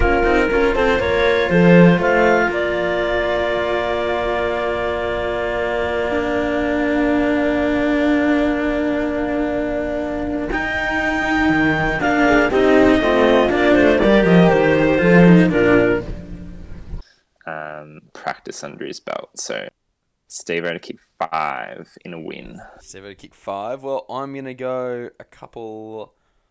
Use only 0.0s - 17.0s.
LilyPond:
<<
  \new Staff \with { instrumentName = "clarinet" } { \time 4/4 \tempo 4 = 120 ais'4. c''8 cis''4 c''4 | f''4 d''2.~ | d''1~ | d''8 f''2.~ f''8~ |
f''1~ | f''4 g''2. | f''4 dis''2 d''8 c''8 | d''8 dis''8 c''2 ais'4 | }
  \new Staff \with { instrumentName = "horn" } { \time 4/4 f'4 ais'8 a'8 ais'4 a'4 | c''4 ais'2.~ | ais'1~ | ais'1~ |
ais'1~ | ais'1~ | ais'8 gis'8 g'4 f'2 | ais'2 a'4 f'4 | }
  \new Staff \with { instrumentName = "cello" } { \time 4/4 cis'8 dis'8 f'2.~ | f'1~ | f'1~ | f'16 d'2.~ d'8.~ |
d'1~ | d'4 dis'2. | d'4 dis'4 c'4 d'4 | g'2 f'8 dis'8 d'4 | }
  \new Staff \with { instrumentName = "cello" } { \time 4/4 ais8 c'8 cis'8 c'8 ais4 f4 | a4 ais2.~ | ais1~ | ais1~ |
ais1~ | ais4 dis'2 dis4 | ais4 c'4 a4 ais8 a8 | g8 f8 dis4 f4 ais,4 | }
>>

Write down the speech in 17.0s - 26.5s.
um, practice under his belt. So Steve to kick five in a win. Seven to kick five. Well, I'm gonna go a couple,